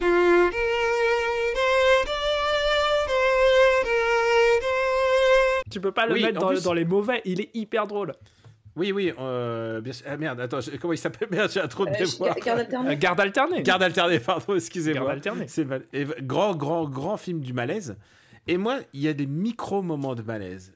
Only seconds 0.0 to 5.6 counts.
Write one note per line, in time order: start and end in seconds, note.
0.00 0.51 F4
0.51 1.54 A#4
1.54 2.05 C5
2.06 3.07 D5
3.07 3.83 C5
3.83 4.60 A#4
4.61 5.62 C5